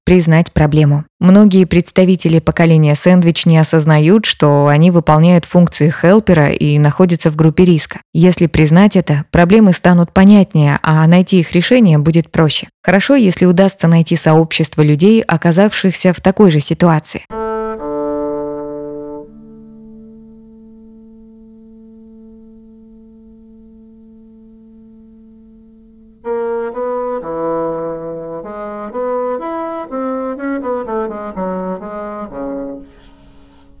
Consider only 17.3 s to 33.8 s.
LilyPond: \new Staff \with { instrumentName = "bassoon" } { \time 4/4 \tempo 4 = 124 a4 d2. | a1~ | a1~ | a1~ |
a2~ a8 ais4 b8~ | b8 e2~ e8 gis4 | b4 e'4 c'4 cis'8 b8 | a8 gis8 fis4 gis4 cis4 | }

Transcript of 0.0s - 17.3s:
Признать проблему. Многие представители поколения сэндвич не осознают, что они выполняют функции хелпера и находятся в группе риска. Если признать это, проблемы станут понятнее, а найти их решение будет проще. Хорошо, если удастся найти сообщество людей, оказавшихся в такой же ситуации.